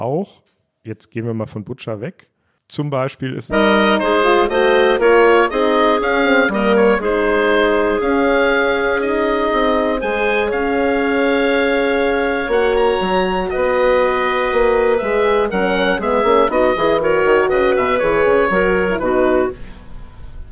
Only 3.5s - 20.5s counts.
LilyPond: <<
  \new Staff \with { instrumentName = "oboe" } { \time 4/4 \tempo 4 = 120 dis''4 c''4 dis''4 cis''4 | dis''4 f''4 dis''8 cis''8 c''4~ | c''4 f''2 dis''4~ | dis''4 gis''4 f''2~ |
f''2 fis''8 ais''4. | dis''2. e''4 | fis''4 e''4 dis''4 cis''4 | dis''8 e''8 cis''2 b'4 | }
  \new Staff \with { instrumentName = "clarinet" } { \time 4/4 ais'4 gis'4 c''4 ais'4 | gis'2 ais'4 gis'4~ | gis'1~ | gis'4 c''4 cis''2~ |
cis''1 | b'1 | ais'4 gis'4 fis'8 gis'8 ais'4 | b'2 ais'4 fis'4 | }
  \new Staff \with { instrumentName = "horn" } { \time 4/4 dis'4. f'8 fis'4 f'4 | dis'4 cis'8 c'8 ais4 dis'4~ | dis'4 cis'2 dis'4~ | dis'4 gis'2.~ |
gis'2 fis'2~ | fis'2. gis'4 | cis'4 b8 cis'8 dis'8 e'8 fis'4~ | fis'4 gis'4 fis'8. e'16 dis'4 | }
  \new Staff \with { instrumentName = "bassoon" } { \time 4/4 g4 gis4 a4 ais4 | c'4 cis'4 g4 gis4~ | gis4 cis'2. | c'4 gis4 cis'2~ |
cis'2 ais4 fis4 | b2 ais4 gis4 | fis4 gis8 ais8 b8 e4 dis8 | cis8 b,8 e8 cis8 fis4 b,4 | }
>>